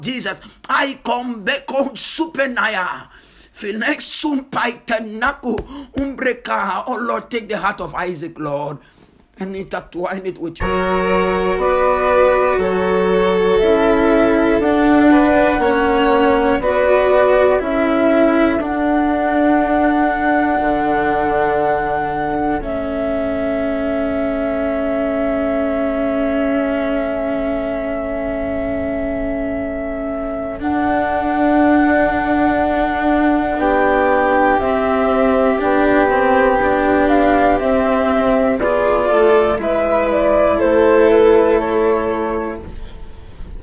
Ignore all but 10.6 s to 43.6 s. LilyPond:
<<
  \new Staff \with { instrumentName = "flute" } { \time 4/4 \tempo 4 = 60 cis''4 d''4 cis''4 e''4 | fis''2 d''4 e''4 | fis''1 | e''1~ |
e''1 | fis''2. g''4 | e''4 g''4. f''8 e''4 | d''4 e''8 d''8 c''8 b'8 cis''4 | }
  \new Staff \with { instrumentName = "violin" } { \time 4/4 ais'4 b'4 a'2~ | a'8 b'8 cis''4 b'4 a'4~ | a'1~ | a'1~ |
a'1~ | a'2. g'4~ | g'1 | gis'8 a'8 b'4 a'2 | }
  \new Staff \with { instrumentName = "cello" } { \time 4/4 fis'2. e'4 | d'4 cis'4 fis'4 e'4 | d'1 | cis'1~ |
cis'1 | d'1 | c'4 d'8 c'8 d'4 c'4 | f'4 e'2. | }
  \new Staff \with { instrumentName = "bassoon" } { \time 4/4 fis4 b4 fis4 cis'4 | d'4 ais4 b4 cis'4 | d'2 d2 | a1~ |
a1 | d'2. b4 | c'4 b2 c'4 | b8 a8 gis4 a2 | }
>>